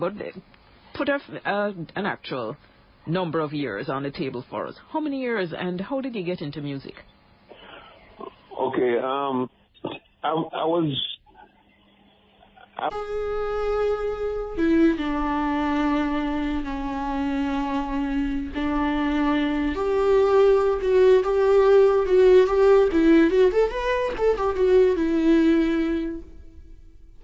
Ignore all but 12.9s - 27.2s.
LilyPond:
\new Staff \with { instrumentName = "viola" } { \time 4/4 \tempo 4 = 144 gis'1 | e'4 d'2.~ | d'4 cis'2.~ | cis'4. d'2~ d'8~ |
d'8 g'2~ g'8 fis'4 | g'2 fis'4 g'4 | e'4 fis'8 a'8 b'4 a'8 g'8 | fis'4 e'2. | }